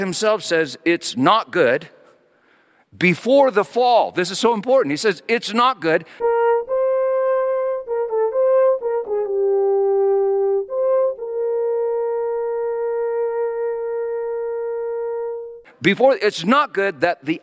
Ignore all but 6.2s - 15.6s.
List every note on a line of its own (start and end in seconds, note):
6.20 6.66 A#4
6.67 7.85 C5
7.86 8.09 A#4
8.09 8.32 A4
8.32 8.79 C5
8.81 9.04 A#4
9.06 9.25 G#4
9.25 10.66 G4
10.68 11.15 C5
11.18 15.65 A#4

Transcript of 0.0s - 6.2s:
Himself says it's not good before the fall. This is so important. He says it's not good